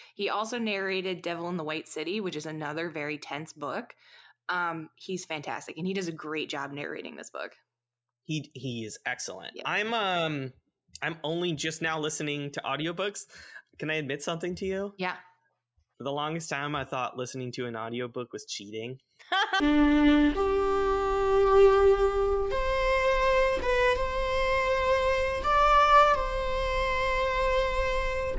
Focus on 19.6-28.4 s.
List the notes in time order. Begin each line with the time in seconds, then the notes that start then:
19.60 D4
20.35 G4
22.51 C5
23.61 B4
23.96 C5
25.43 D5
26.15 C5